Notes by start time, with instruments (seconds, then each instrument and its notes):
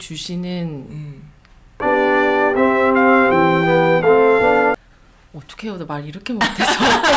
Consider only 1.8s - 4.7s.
1.80 tuba B3, trombone D4, horn G4, trumpet D5
2.54 tuba C4, trombone C4, trumpet E5
2.94 trumpet F5
3.30 tuba E3, trumpet G5
3.65 trombone B3
4.01 tuba A3, trombone C4, horn A4, trumpet F5
4.40 tuba B3, trombone D4